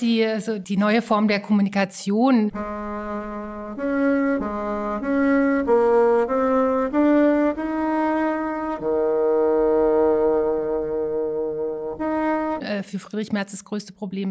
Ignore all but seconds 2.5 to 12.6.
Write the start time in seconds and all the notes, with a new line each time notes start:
2.53 G#3
3.76 C#4
4.39 G#3
5.01 C#4
5.66 A#3
6.27 C4
6.91 D4
7.56 D#4
8.80 D#3
11.98 D#4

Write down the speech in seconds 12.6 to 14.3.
äh, für Friedrich Merz das größte Problem